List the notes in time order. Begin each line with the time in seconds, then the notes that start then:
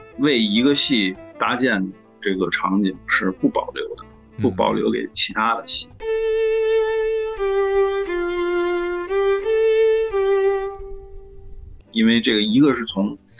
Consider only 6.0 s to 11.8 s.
6.00 A4
7.37 G4
8.07 F4
9.08 G4
9.44 A4
10.10 G4